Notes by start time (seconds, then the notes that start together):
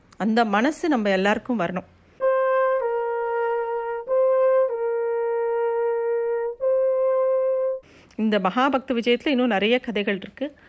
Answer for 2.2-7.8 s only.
2.20 C5
2.81 A#4
4.07 C5
4.69 A#4
6.59 C5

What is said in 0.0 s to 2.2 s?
அந்த மனசு நம்ம எல்லாருக்கும் வரணும்.